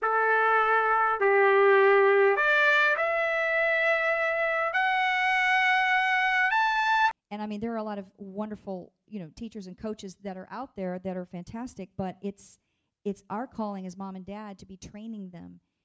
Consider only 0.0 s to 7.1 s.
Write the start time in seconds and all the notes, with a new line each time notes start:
0.02 A4
1.20 G4
2.36 D5
2.96 E5
4.73 F#5
6.50 A5